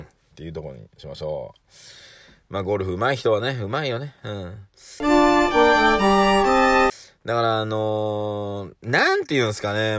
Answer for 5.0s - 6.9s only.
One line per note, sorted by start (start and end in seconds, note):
5.00 5.48 D4
5.00 5.50 F4
5.00 6.45 D5
5.00 5.51 A5
5.50 5.75 A#3
5.50 5.97 D4
5.50 5.98 G5
5.75 5.97 A3
5.97 6.43 G3
5.97 6.90 G4
5.97 6.44 A#5
6.43 6.90 C4
6.43 6.90 D#5
6.43 6.90 A5